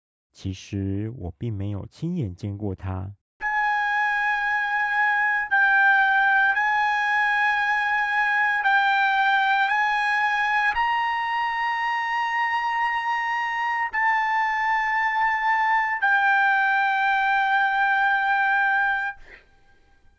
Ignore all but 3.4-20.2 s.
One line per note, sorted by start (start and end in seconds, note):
3.40 5.50 G#5
5.50 6.54 G5
6.54 8.63 G#5
8.63 9.68 G5
9.68 10.73 G#5
10.74 13.90 A#5
13.92 16.01 A5
16.01 19.17 G5